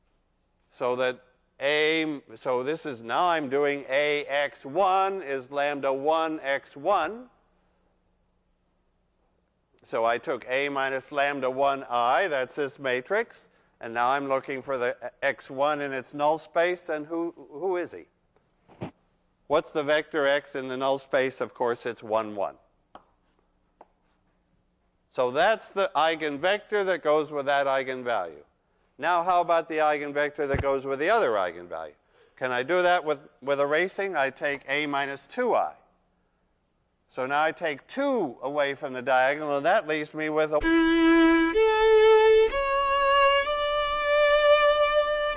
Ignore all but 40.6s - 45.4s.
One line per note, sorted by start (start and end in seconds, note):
40.63 41.53 E4
41.53 42.48 A4
42.50 43.45 C#5
43.45 45.35 D5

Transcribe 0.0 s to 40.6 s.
So that a, so this is now I'm doing AX1 is lambda 1 x1. So I took A minus lambda 1i, that's this matrix, and now I'm looking for the x1 in its null space, and who, who is he? What's the vector x in the null space? Of course, it's 1, 1. So that's the eigenvector that goes with that eigenvalue. Now, how about the eigenvector that goes with the other eigenvalue? Can I do that with, with erasing? I take a minus 2i. So now I take 2 away from the diagonal, and that leaves me with a